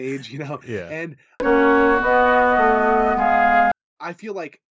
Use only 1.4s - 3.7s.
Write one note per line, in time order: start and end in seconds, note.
1.40 2.01 A#3
1.40 1.98 C#4
1.40 3.16 F#4
1.40 1.99 C#5
1.99 3.72 B3
1.99 2.57 B3
1.99 3.18 D#5
2.57 3.14 A3
3.16 3.72 G#3
3.16 3.72 G#4
3.16 3.72 F5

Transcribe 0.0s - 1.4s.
age, you know. yeah. And